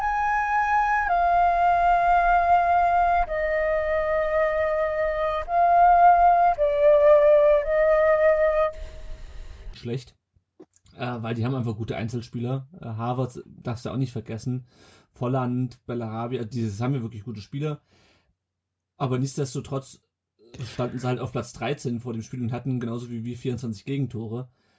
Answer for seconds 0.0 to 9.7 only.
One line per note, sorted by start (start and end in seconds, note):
0.00 1.08 G#5
1.08 3.26 F5
3.26 5.44 D#5
5.46 6.56 F5
6.57 7.63 D5
7.63 8.72 D#5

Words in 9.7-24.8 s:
schlecht. Äh, weil die haben einfach gute Einzelspieler. Äh, Harvard darfst du auch nicht vergessen. Volland, Bellarabi, also dieses haben wir wirklich gute Spieler. Aber nichtsdestotrotz standen sie halt auf Platz 13 vor dem Spiel und hatten genauso wie wir 24 Gegentore.